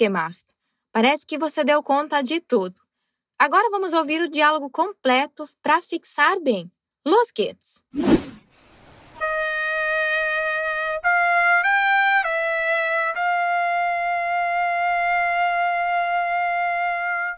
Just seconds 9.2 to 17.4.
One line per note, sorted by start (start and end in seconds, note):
9.20 11.01 D#5
11.03 11.63 F5
11.63 12.23 G5
12.23 13.14 E5
13.15 17.38 F5